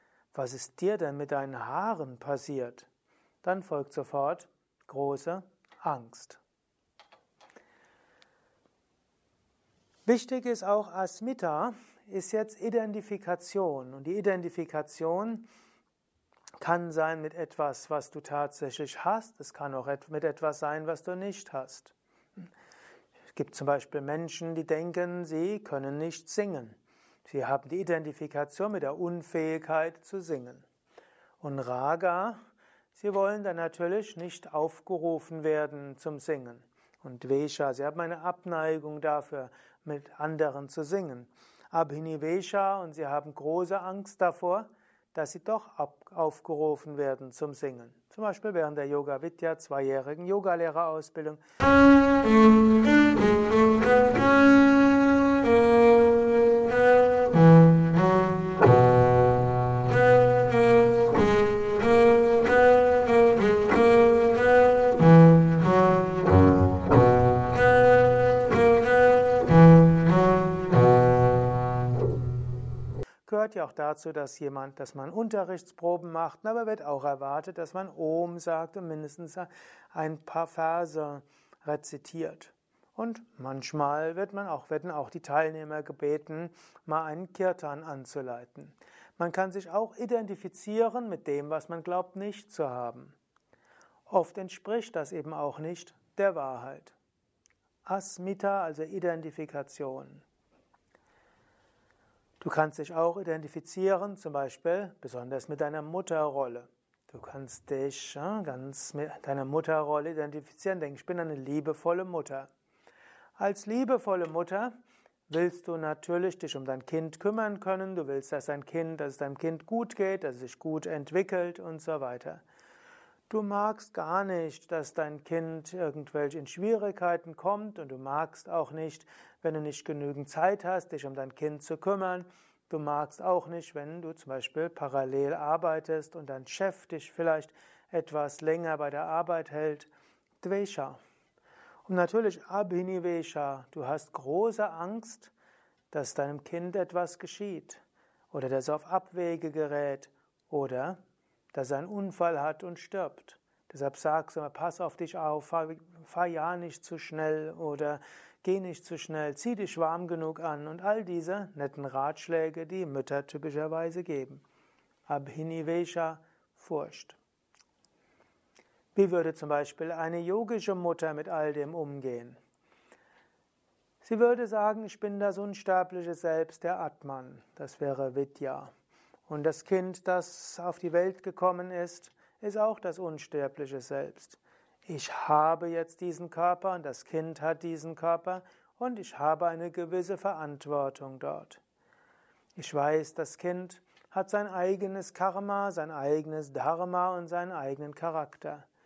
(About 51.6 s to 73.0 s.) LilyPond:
\new Staff \with { instrumentName = "double bass" } { \time 4/4 \tempo 4 = 94 cis'4 a4 d'8 gis8 a8 b8 | cis'2 ais2 | b4 e4 fis4 b,4~ | b,4 b4 ais4 gis4 |
ais4 b4 ais8 gis8 ais4 | b4 e4 fis4 fis,4 | b,4 b4. ais8 b4 | e4 fis4 b,2 | }